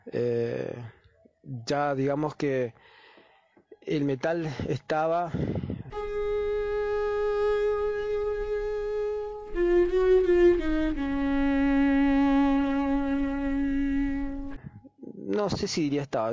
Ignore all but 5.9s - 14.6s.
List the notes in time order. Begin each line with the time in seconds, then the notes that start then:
5.92 G#4
9.54 F4
9.90 F#4
10.25 F4
10.59 D#4
10.95 C#4